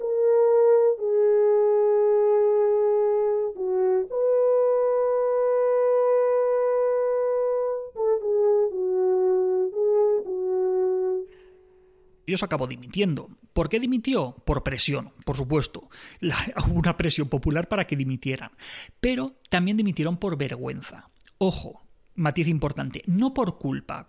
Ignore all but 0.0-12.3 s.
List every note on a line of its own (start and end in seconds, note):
0.00 0.98 A#4
0.98 3.54 G#4
3.55 4.06 F#4
4.10 7.95 B4
7.95 8.20 A4
8.20 8.70 G#4
8.70 9.72 F#4
9.72 10.23 G#4
10.25 11.27 F#4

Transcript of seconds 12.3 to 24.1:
ellos acabó dimitiendo. ¿Por qué dimitió? Por presión, por supuesto. hubo una presión popular para que dimitieran. Pero también dimitieron por vergüenza. Ojo, matiz importante, no por culpa,